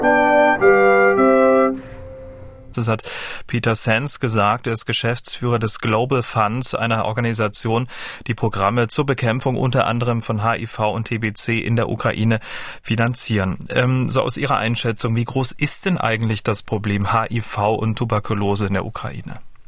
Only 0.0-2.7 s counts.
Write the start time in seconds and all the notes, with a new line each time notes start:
0.00 B3 D4 D5 G5
0.59 G3 G4 B4 F5
1.16 C4 C5 E5